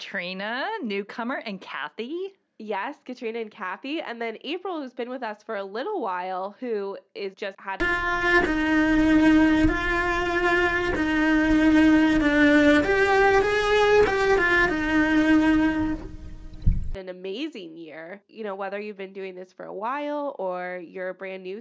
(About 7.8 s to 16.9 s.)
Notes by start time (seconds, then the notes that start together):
7.80 F4
8.45 D#4
9.68 F4
10.95 D#4
12.21 D4
12.83 G4
13.41 G#4
14.06 G4
14.38 F4
14.68 D#4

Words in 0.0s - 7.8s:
Trina, newcomer, and Kathy. Yes, Katrina and Kathy. And then April, who's been with us for a little while, who is just had